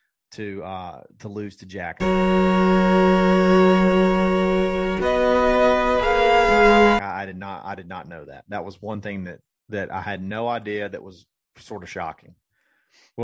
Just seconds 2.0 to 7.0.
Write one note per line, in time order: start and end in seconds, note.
2.00 4.97 F#3
2.00 5.99 F#4
2.00 5.00 A#4
2.00 5.00 C#5
5.00 5.98 B3
5.00 6.99 B4
5.00 6.02 D#5
5.98 6.48 A#3
5.98 6.99 G#4
5.98 6.99 F5
6.49 6.99 G#3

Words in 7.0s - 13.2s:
I, I, did not I did not know that. That was one thing that that I had no idea that was sort of shocking. What